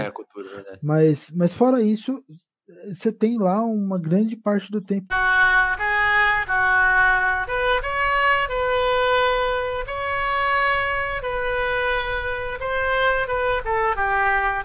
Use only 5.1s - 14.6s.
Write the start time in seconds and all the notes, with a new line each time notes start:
5.10 F#4
5.78 G#4
6.47 F#4
7.47 B4
7.82 C#5
8.48 B4
9.87 C#5
11.22 B4
12.60 C5
13.27 B4
13.64 A4
13.96 G4